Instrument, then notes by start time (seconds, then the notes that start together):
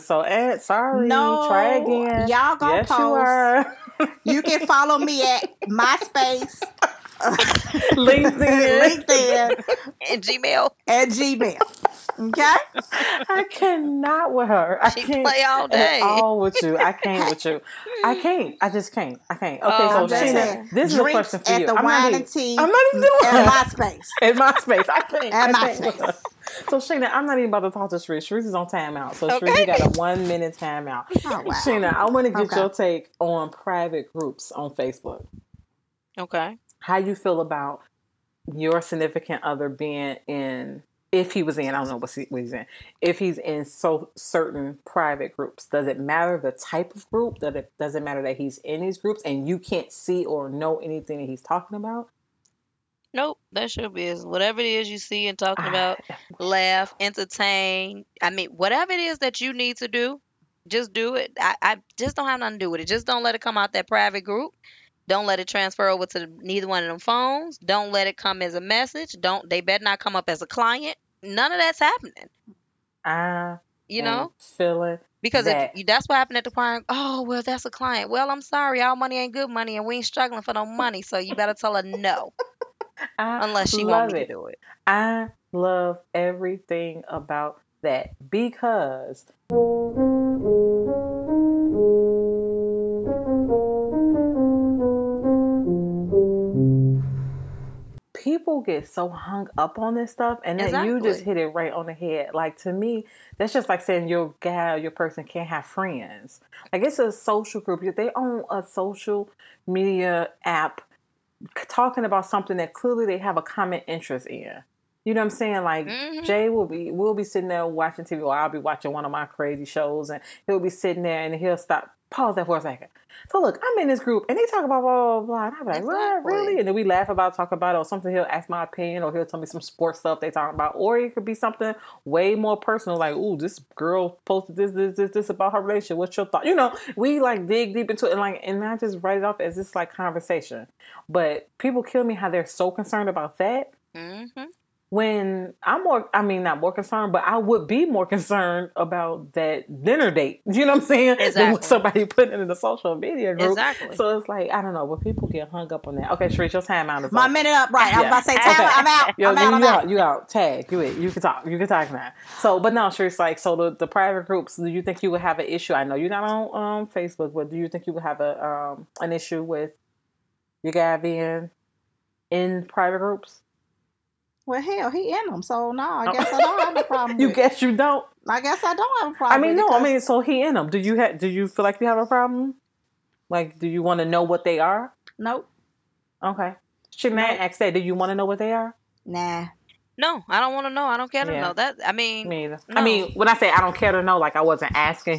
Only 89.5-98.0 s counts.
tuba
89.50 A#3
89.96 C4
90.43 G#3
90.85 C#4
91.27 D#4
91.73 G#3
93.06 C#4
93.25 C4
93.48 A#3
93.91 D#4
94.13 D4
94.34 C4
94.78 B3
95.23 C4
95.65 F3
96.11 G3
96.53 C3